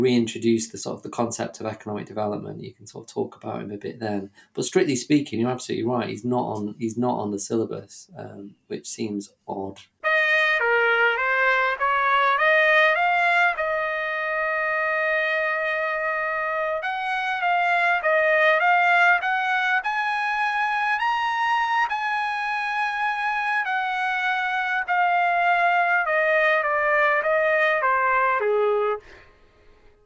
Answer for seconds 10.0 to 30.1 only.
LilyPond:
\new Staff \with { instrumentName = "trumpet" } { \time 4/4 \tempo 4 = 101 dis''4 ais'4 c''4 cis''4 | dis''4 f''4 dis''2~ | dis''2.~ dis''8 fis''8~ | fis''8 f''4 dis''4 f''4 fis''8~ |
fis''8 gis''2 ais''4. | gis''2. fis''4~ | fis''4 f''2 dis''4 | d''4 dis''4 c''4 gis'4 | }